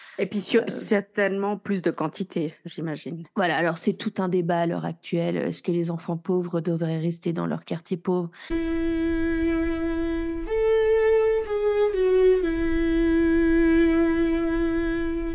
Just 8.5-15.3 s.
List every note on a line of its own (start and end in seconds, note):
8.50 10.47 E4
10.47 11.45 A4
11.46 11.93 G#4
11.93 12.42 F#4
12.42 15.35 E4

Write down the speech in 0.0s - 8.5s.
Et puis euh, certainement plus de quantité, j'imagine. Voilà, alors c'est tout un débat à l'heure actuelle. Est-ce que les enfants pauvres devraient rester dans leur quartier pauvre?